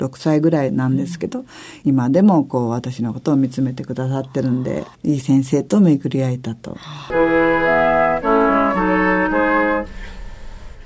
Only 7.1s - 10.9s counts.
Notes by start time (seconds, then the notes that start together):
7.10 E3 E4 G#4 B4
7.65 B3 E5
8.20 A3 C#4 E4 C#5
8.48 G#3
8.73 F#3 D#4 A4
9.30 G#3 G#4 C5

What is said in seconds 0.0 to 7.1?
歳ぐらいなんですけど、今でもこう私のことを見つめてくださってるんで、いい先生と巡り合えたと。